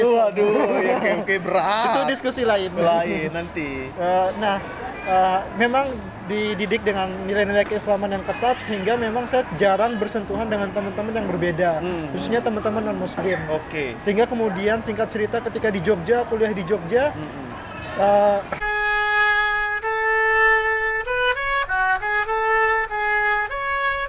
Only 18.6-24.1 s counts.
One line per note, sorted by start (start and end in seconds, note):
18.60 19.82 G#4
19.82 21.05 A4
21.05 21.35 B4
21.35 21.65 C#5
21.68 21.98 F#4
22.00 22.26 G#4
22.26 22.87 A4
22.89 23.49 G#4
23.49 24.09 C#5